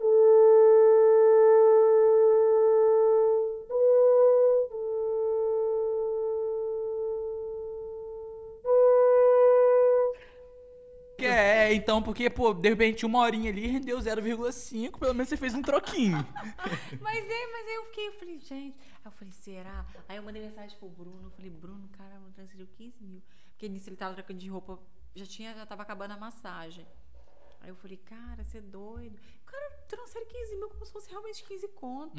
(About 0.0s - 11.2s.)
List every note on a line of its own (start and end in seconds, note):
0.00 3.69 A4
3.69 4.70 B4
4.70 8.64 A4
8.64 10.16 B4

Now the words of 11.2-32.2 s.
quer. É, então, porque, pô, de repente uma horinha ali rendeu 0,5, pelo menos você fez um troquinho. Mas é, mas aí eu fiquei, eu falei, gente. Aí eu falei, será? Aí eu mandei mensagem pro Bruno, eu falei, Bruno, cara, eu transferiu 15 mil. Porque nisso ele tava trocando de roupa, já tinha, já tava acabando a massagem. Aí eu falei, cara, você é doido. O cara transfere 15 mil como se fosse realmente 15 conto.